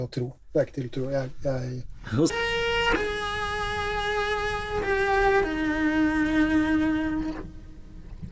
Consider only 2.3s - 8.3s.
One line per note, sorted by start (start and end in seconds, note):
2.30 2.92 A#4
2.95 4.83 G#4
4.83 5.43 G4
5.43 7.30 D#4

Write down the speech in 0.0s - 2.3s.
å tro. Det er ikke til å tro. Jeg, jeg, Og